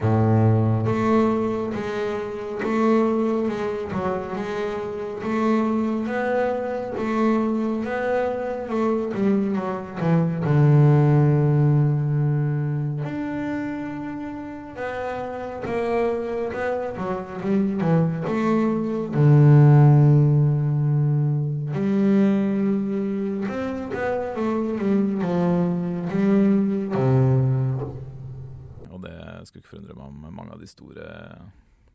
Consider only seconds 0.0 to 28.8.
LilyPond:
\new Staff \with { instrumentName = "double bass" } { \time 4/4 \tempo 4 = 69 a,4 a4 gis4 a4 | gis8 fis8 gis4 a4 b4 | a4 b4 a8 g8 fis8 e8 | d2. d'4~ |
d'4 b4 ais4 b8 fis8 | g8 e8 a4 d2~ | d4 g2 c'8 b8 | a8 g8 f4 g4 c4 | }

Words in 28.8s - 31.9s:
Og det skulle ikke forundre meg om mange av de store